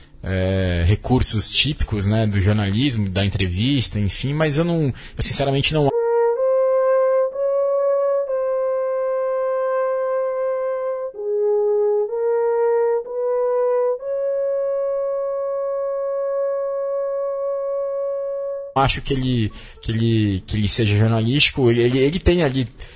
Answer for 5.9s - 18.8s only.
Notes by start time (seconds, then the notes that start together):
5.90 A#4
6.36 C5
7.32 C#5
8.27 C5
11.13 G#4
12.08 A#4
13.04 B4
13.99 C#5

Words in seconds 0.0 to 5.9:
é, recursos típicos, né, do jornalismo, da entrevista, enfim, mas eu não, eu sinceramente não